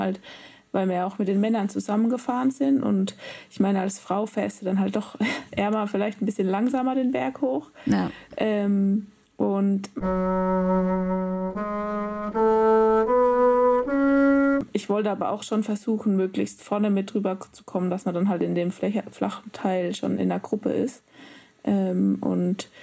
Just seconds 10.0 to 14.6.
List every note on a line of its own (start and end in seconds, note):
10.01 11.54 F#3
11.54 12.31 G#3
12.33 13.05 A3
13.05 13.82 B3
13.85 14.61 C#4